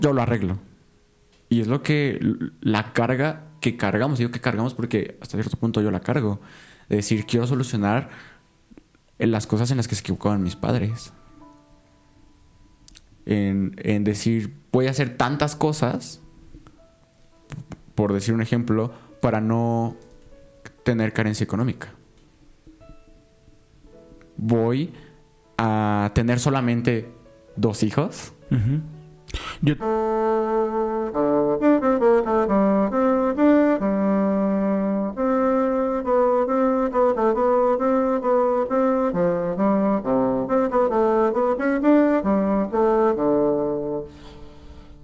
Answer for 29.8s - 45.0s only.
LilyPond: \new Staff \with { instrumentName = "bassoon" } { \time 4/4 \tempo 4 = 135 a2. d4 | d'8 c'8 ais8 a8 g4 c'4 | d'4 g2. | c'2 b4 c'4 |
b8 a8 b4 c'4 b4 | c'4 f4 g4 c4 | c'8 b8 a4 b8 cis'8 d'4 | g4 a4 d2 | }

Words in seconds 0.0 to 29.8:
yo lo arreglo. Y es lo que la carga que cargamos, digo que cargamos porque hasta cierto punto yo la cargo. De decir, quiero solucionar las cosas en las que se equivocaban mis padres. En, en decir, voy a hacer tantas cosas, por decir un ejemplo, para no tener carencia económica. Voy a tener solamente dos hijos. Yo,